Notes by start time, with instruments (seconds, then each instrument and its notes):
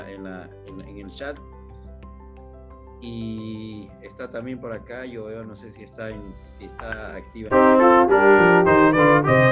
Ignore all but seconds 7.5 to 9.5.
7.50 tuba C4, trombone C4, horn D#4, trumpet G4
7.78 horn F4, trumpet A4
8.07 tuba G3, trombone D4, horn G4, trumpet A#4
8.38 tuba F3
8.65 tuba D#3, trombone D#4, trumpet C5
8.92 tuba D3, trombone F4, horn B4, trumpet D5
9.23 tuba C3, trombone G4, horn C5, trumpet D#5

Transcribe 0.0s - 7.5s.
en, el chat. Y está también por acá, yo veo, no sé si está, en, si está activa